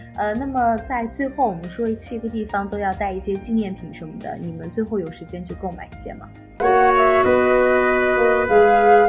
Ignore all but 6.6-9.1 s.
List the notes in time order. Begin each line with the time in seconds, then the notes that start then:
6.60 A#3 F#4 C#5 F#5
6.96 E5
7.22 B3 B4 D#5
8.17 A#3
8.46 G#3 G#4 F5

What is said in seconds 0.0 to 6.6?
呃，那么在最后我们说去一个地方都要带一些纪念品什么的，你们最后有时间去购买一些吗？